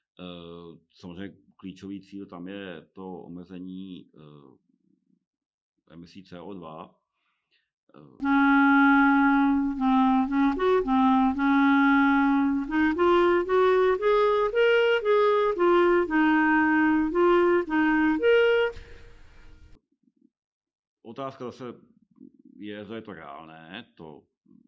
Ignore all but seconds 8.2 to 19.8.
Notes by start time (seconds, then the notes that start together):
8.20 C#4
9.77 C4
10.27 C#4
10.56 F#4
10.83 C4
11.34 C#4
12.67 D#4
12.95 F4
13.45 F#4
13.98 G#4
14.52 A#4
15.02 G#4
15.56 F4
16.06 D#4
17.11 F4
17.66 D#4
18.19 A#4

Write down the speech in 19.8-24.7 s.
Otázka zase je, zda je to reálné, to